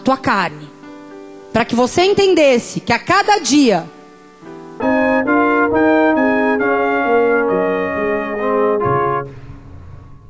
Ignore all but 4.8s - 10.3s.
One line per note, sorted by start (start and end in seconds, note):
4.80 5.25 C4
4.80 5.25 D#4
4.80 5.25 C5
4.80 5.25 G#5
5.25 5.69 D4
5.25 5.70 F4
5.25 6.14 A#4
5.25 5.71 F5
5.70 6.59 D#4
5.70 6.15 D#4
5.70 6.15 G5
6.15 6.60 C4
6.15 7.03 G#4
6.15 6.59 G#5
6.59 8.38 C#4
6.59 7.05 C#4
6.59 7.48 F5
7.03 7.49 A#3
7.03 7.93 A#4
7.48 7.94 F#3
7.48 8.82 D#5
7.93 8.84 G#3
7.93 9.27 G#4
8.38 8.79 C4
8.79 9.29 C#3
8.79 9.24 F4
8.79 9.27 C#5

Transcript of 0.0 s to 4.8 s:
tua carne. Para que você entendesse que a cada dia, o